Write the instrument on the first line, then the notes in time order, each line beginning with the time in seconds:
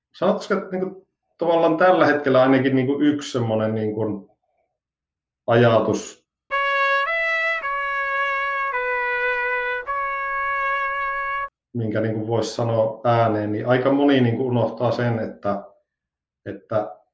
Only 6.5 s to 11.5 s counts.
trumpet
6.51 C#5
7.06 E5
7.62 C#5
8.72 B4
9.86 C#5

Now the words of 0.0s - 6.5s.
sanotaanko, että niin kuin, tavallaan tällä hetkellä ainakin niin kuin yksi semmoinen niin kuin ajatus,